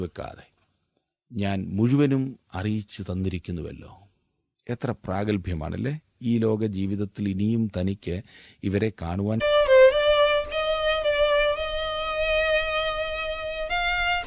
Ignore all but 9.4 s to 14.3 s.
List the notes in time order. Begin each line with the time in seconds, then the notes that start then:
9.40 D5
9.67 C5
9.91 D5
10.51 D#5
11.03 D5
11.56 D#5
13.69 F5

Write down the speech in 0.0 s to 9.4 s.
വെക്കാതെ ഞാൻ മുഴുവനും അറിയിച്ചു തന്നിരിക്കുന്നുവല്ലോ. എത്ര പ്രാഗൽഭ്യമാണല്ലേ? ഈ ലോക ജീവിതത്തിൽ ഇനിയും തനിക്ക് ഇവരെ കാണുവാൻ